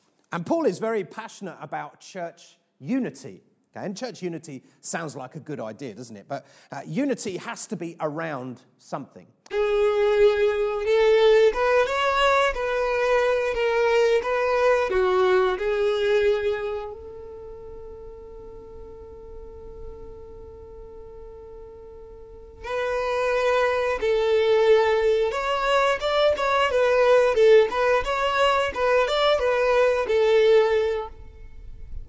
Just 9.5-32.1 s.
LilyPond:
\new Staff \with { instrumentName = "violin" } { \time 4/4 \tempo 4 = 89 gis'2 a'4 b'8 cis''8~ | cis''8 b'4. ais'4 b'4 | fis'4 gis'2 a'4~ | a'1~ |
a'2.~ a'8 b'8~ | b'4. a'2 cis''8~ | cis''8 d''8 cis''8 b'4 a'8 b'8 cis''8~ | cis''8 b'8 d''8 b'4 a'4. | }